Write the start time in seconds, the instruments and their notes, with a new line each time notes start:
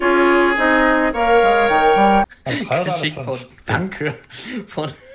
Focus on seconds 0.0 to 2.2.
0.00 bassoon C#4, clarinet F4, oboe G#4, flute C#5
0.56 bassoon C4, clarinet D#4, flute D#5
1.13 bassoon A#3, clarinet A#4, oboe C#5, flute F5
1.42 bassoon G#3
1.68 bassoon D#3, flute G5
1.95 bassoon G3